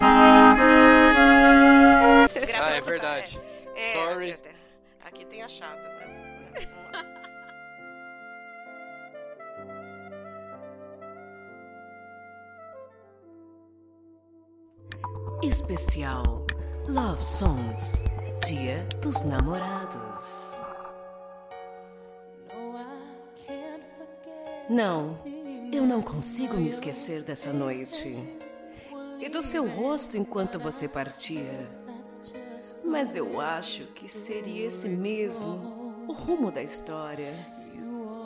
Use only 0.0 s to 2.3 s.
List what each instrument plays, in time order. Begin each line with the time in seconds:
0.00 bassoon G#3, clarinet C4, oboe D#4, flute G#4
0.54 bassoon C4, clarinet D#4, oboe G#4, flute D#5
1.12 bassoon C#4, clarinet C#4, flute F5
2.00 oboe A#4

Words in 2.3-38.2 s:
Ah, é verdade. É, Sorry. aqui- tem a Especial Love Songs Dia dos Namorados. Não, eu não consigo me esquecer dessa noite e do seu rosto enquanto você partia. Mas eu acho que seria esse mesmo o rumo da história.